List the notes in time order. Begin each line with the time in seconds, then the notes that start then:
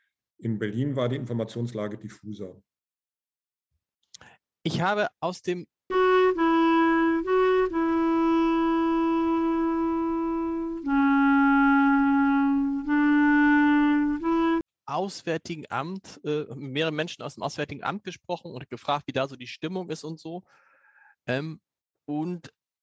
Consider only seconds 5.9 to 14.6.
5.90 F#4
6.34 E4
7.23 F#4
7.70 E4
10.83 C#4
12.84 D4
14.20 E4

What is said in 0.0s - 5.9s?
In Berlin war die Informationslage diffuser. Ich habe aus dem